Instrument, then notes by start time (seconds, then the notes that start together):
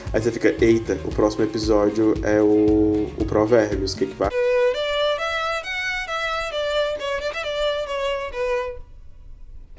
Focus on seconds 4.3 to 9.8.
violin
4.30 B4
4.74 D5
5.18 E5
5.63 F#5
6.07 E5
6.51 D5
6.99 C#5
7.21 D5
7.33 E5
7.43 D5
7.86 C#5
8.32 B4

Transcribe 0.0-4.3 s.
Aí você fica, eita, o próximo episódio é o, o Provérbios, o que, que vai